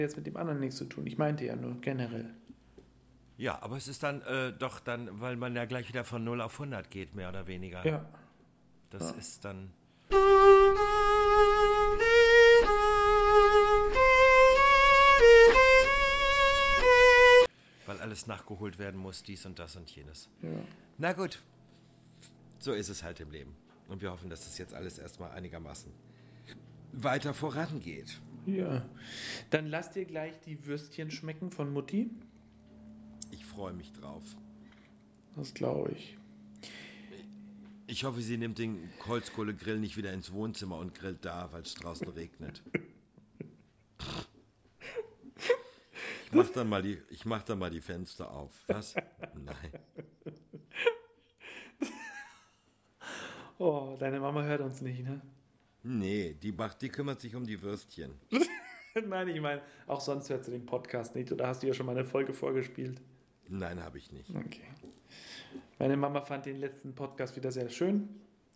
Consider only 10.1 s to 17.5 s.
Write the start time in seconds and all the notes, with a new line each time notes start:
10.12 G4
10.76 G#4
12.00 A#4
12.64 G#4
13.94 C5
14.56 C#5
15.19 A#4
15.53 C5
15.84 C#5
16.81 B4